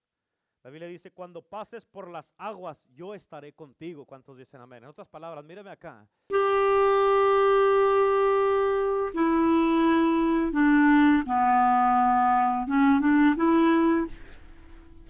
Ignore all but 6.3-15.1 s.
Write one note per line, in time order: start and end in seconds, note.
6.30 9.12 G4
9.14 10.52 E4
10.52 11.23 D4
11.26 12.67 B3
12.67 12.99 C#4
12.99 13.35 D4
13.36 14.06 E4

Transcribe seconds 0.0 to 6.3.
La Biblia dice, cuando pases por las aguas, yo estaré contigo. ¿Cuántos dicen amén? En otras palabras, mírame acá.